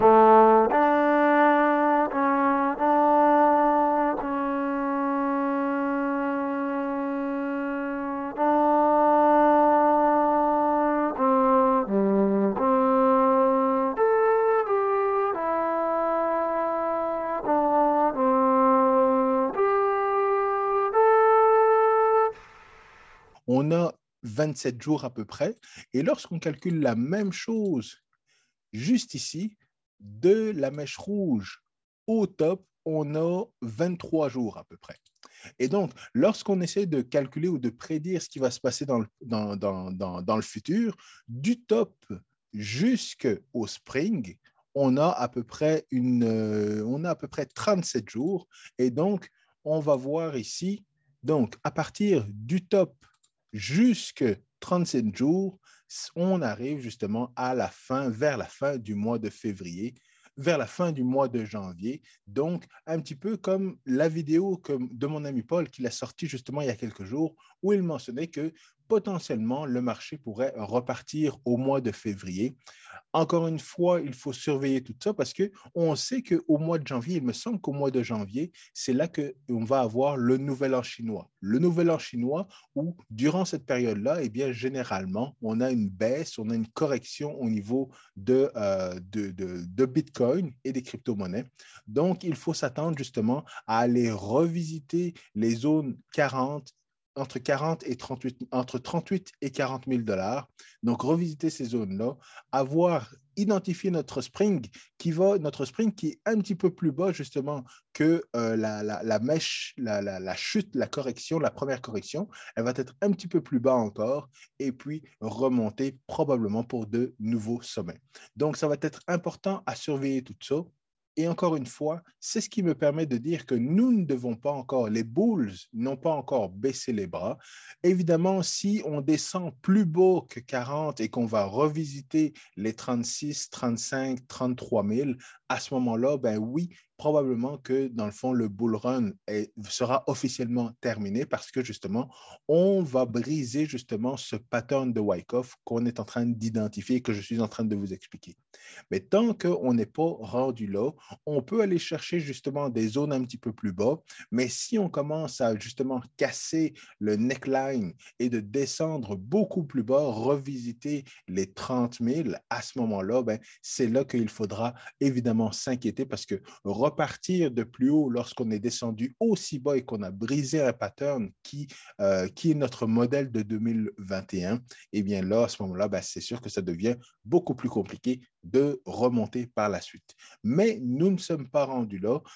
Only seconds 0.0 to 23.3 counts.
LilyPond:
\new Staff \with { instrumentName = "trombone" } { \time 4/4 \tempo 4 = 86 a4 d'2 cis'4 | d'2 cis'2~ | cis'1 | d'1 |
c'4 g4 c'2 | a'4 g'4 e'2~ | e'4 d'4 c'2 | g'2 a'2 | }